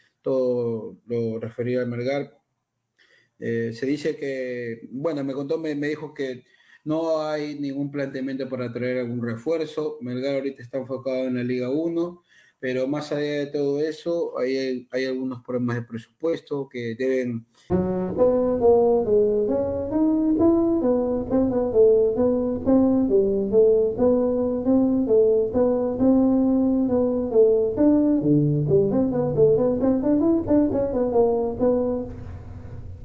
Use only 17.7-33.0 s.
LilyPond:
\new Staff \with { instrumentName = "tuba" } { \time 4/4 \tempo 4 = 134 fis4 b4 ais4 gis4 | cis'4 dis'4 e'4 b4 | c'8 b8 a4 b4 c'4 | g4 a4 b4. c'8~ |
c'8 a4 b4 c'4.~ | c'8 b4 a4 d'4 d8~ | d8 g8 c'8 b8 a8 b8 c'8 d'8 | e'8 d'8 cis'8 b8 ais4 b4 | }